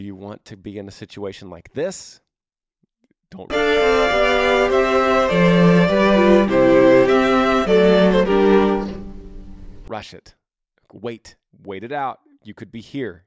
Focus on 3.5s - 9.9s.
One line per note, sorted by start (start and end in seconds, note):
3.50 3.80 D4
3.50 4.09 A4
3.50 4.69 D5
3.50 4.71 F5
3.80 4.10 C4
4.09 4.70 B3
4.09 5.28 G4
4.69 5.29 C4
4.69 5.88 C5
4.69 5.28 E5
5.28 5.88 F3
5.28 5.87 A4
5.28 6.47 D5
5.88 6.47 G3
5.88 6.15 G4
5.88 6.47 B4
6.15 6.45 F4
6.47 7.06 C3
6.47 7.08 E4
6.47 7.66 G4
6.47 7.08 C5
7.06 7.65 C4
7.06 7.67 C4
7.06 7.67 E5
7.65 8.25 F#3
7.65 8.27 A3
7.65 8.25 A4
7.65 8.11 D5
8.11 8.25 C5
8.25 8.87 G3
8.25 8.88 D4
8.25 8.84 G4
8.25 8.84 A#4